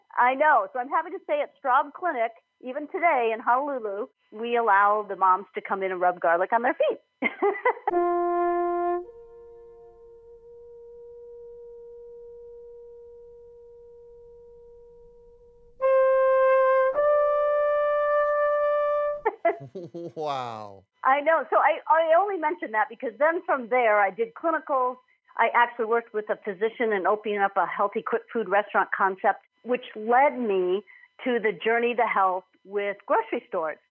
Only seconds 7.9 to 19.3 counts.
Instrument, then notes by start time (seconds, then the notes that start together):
horn
7.91 F4
9.04 A#4
15.80 C5
16.95 D5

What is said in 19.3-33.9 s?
wow. I know. So I, I only mentioned that because then from there I did clinicals I actually worked with a physician in opening up a healthy quick food restaurant concept, which led me to the journey to health with grocery stores.